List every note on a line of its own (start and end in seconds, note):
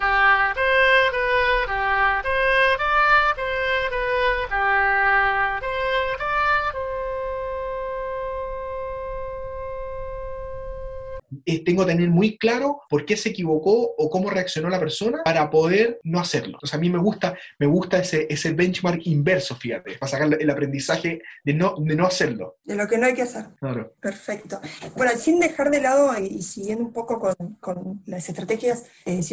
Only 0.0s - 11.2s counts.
0.00 0.54 G4
0.56 1.11 C5
1.11 1.67 B4
1.67 2.23 G4
2.24 2.78 C5
2.78 3.34 D5
3.37 3.90 C5
3.90 4.47 B4
4.50 5.61 G4
5.61 6.17 C5
6.18 6.73 D5
6.73 11.20 C5